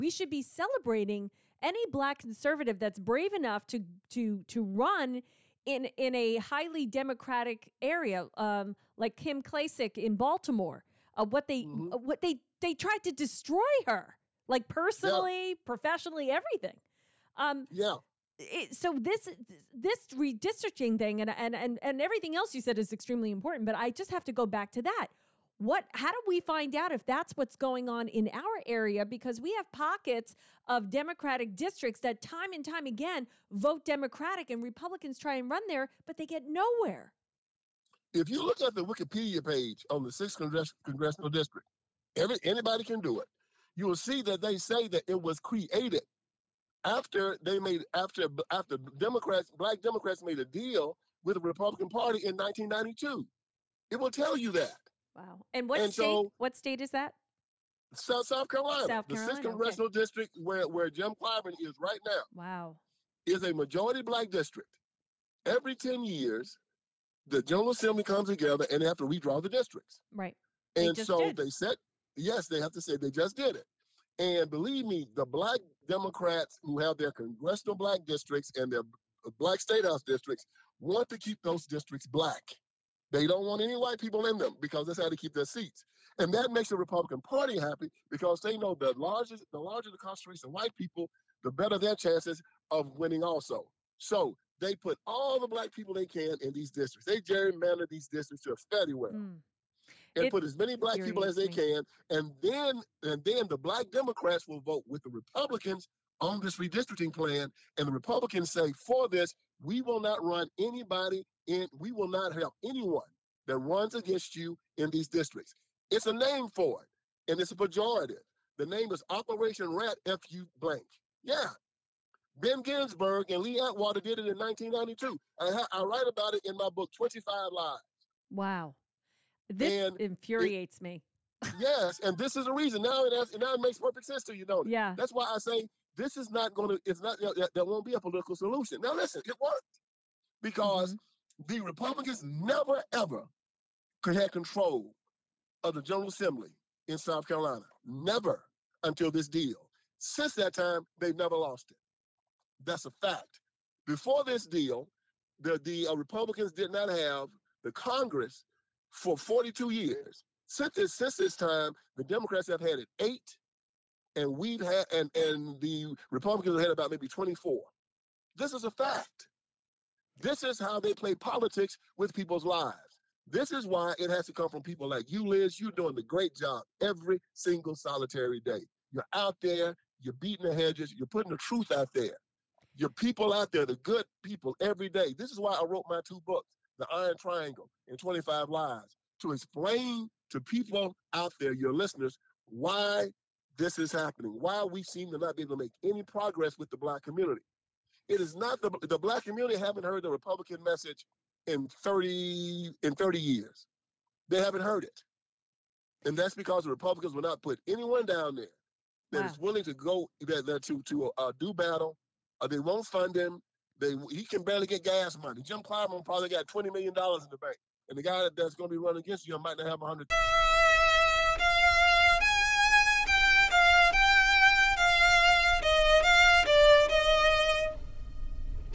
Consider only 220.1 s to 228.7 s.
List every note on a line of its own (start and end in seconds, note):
220.10 221.38 E5
221.38 222.20 F5
222.20 223.05 G#5
223.07 223.49 G5
223.51 223.92 F5
223.92 224.76 G5
224.76 225.61 F5
225.62 226.03 D#5
226.03 226.45 F5
226.46 226.88 D5
226.89 227.74 D#5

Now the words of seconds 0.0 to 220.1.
We should be celebrating any black conservative that's brave enough to to to run in in a highly democratic area, um, like Kim Klacik in Baltimore. Uh, what they mm-hmm. uh, what they they tried to destroy her, like personally, yeah. professionally, everything. Um, yeah. It, so this this redistricting thing and, and and and everything else you said is extremely important, but I just have to go back to that what how do we find out if that's what's going on in our area? Because we have pockets of democratic districts that time and time again vote democratic and republicans try and run there but they get nowhere. If you look at the wikipedia page on the 6th Congress- congressional district every anybody can do it. You will see that they say that it was created after they made after after democrats black democrats made a deal with the republican party in 1992 it will tell you that Wow. And what and state? So, what state is that? South South Carolina, South Carolina the sixth congressional okay. district where where Jim Clyburn is right now. Wow. Is a majority black district. Every ten years, the General Assembly comes together and they have to redraw the districts. Right. And they so did. they said, yes, they have to say they just did it. And believe me, the black Democrats who have their congressional black districts and their black state house districts want to keep those districts black. They don't want any white people in them because that's how they keep their seats. And that makes the Republican Party happy because they know the larger the larger the concentration of white people, the better their chances of winning also. So they put all the black people they can in these districts. They gerrymander these districts to a fairly well. Mm. And it, put as many black people as they can. And then and then the black Democrats will vote with the Republicans on this redistricting plan. And the Republicans say, for this, we will not run anybody and we will not help anyone that runs against you in these districts. It's a name for it, and it's a pejorative. The name is Operation Rat FU blank. Yeah. Ben Ginsberg and Lee Atwater did it in 1992. I, I write about it in my book, 25 Lies. Wow. This and infuriates it, me. yes, and this is the reason. Now it, has, now it makes perfect sense to you, don't it? Yeah. That's why I say this is not going to, it's not, there won't be a political solution. Now listen, it worked because mm-hmm the Republicans never ever could have control of the General Assembly in South Carolina. Never until this deal. Since that time, they've never lost it. That's a fact. Before this deal, the, the uh, Republicans did not have the Congress for 42 years. Since this, since this time, the Democrats have had it eight, and we've had and and the Republicans had about maybe 24. This is a fact. This is how they play politics with people's lives. This is why it has to come from people like you, Liz. You're doing the great job every single solitary day. You're out there, you're beating the hedges, you're putting the truth out there. Your people out there, the good people every day. This is why I wrote my two books, The Iron Triangle and 25 Lies, to explain to people out there, your listeners, why this is happening, why we seem to not be able to make any progress with the black community. It is not the the black community haven't heard the Republican message in 30 in 30 years. They haven't heard it. And that's because the Republicans will not put anyone down there that wow. is willing to go that, that to to uh, do battle. Uh, they won't fund him. They he can barely get gas money. Jim Clyburn probably got twenty million dollars in the bank, and the guy that's going to be running against you might not have a hundred